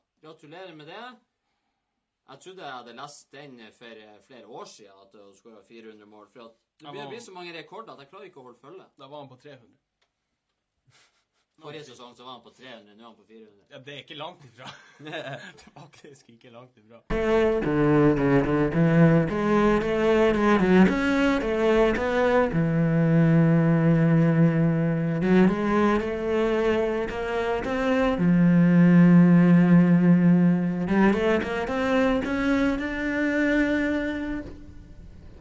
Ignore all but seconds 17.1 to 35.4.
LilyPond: \new Staff \with { instrumentName = "cello" } { \time 4/4 \tempo 4 = 111 a4 d4 cis8 d8 e4 | gis4 a4 gis8 fis8 cis'4 | a4 b4 e2~ | e2. fis8 gis8~ |
gis8 a2 ais4 c'8~ | c'8 f2.~ f8~ | f4. g8 a8 ais8 c'4 | cis'4 d'2. | }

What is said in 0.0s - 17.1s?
Gratulerer med det. Jeg trodde jeg hadde lest den for eh, flere år siden, at du skåra 400 mål. For at det blir, så mange rekorder at jeg klarer ikke å holde følge. Da var han på 300. Forrige sesong så var han på 300, nå er han på 400. Ja, det er ikke langt ifra. det er faktisk ikke langt ifra.